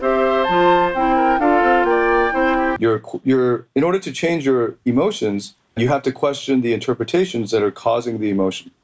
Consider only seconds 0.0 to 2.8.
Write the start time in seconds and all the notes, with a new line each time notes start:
0.00 C4 G4 C5 E5
0.43 F3 F4 A5
0.94 C4 E4 G5
1.16 A#4
1.38 D4 F4 A4 F5
1.62 C4
1.84 A#3 D5 G5
2.30 C4 E4 C5
2.57 G4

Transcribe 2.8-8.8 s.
You're you're in order to change your emotions, you have to question the interpretations that are causing the emotion.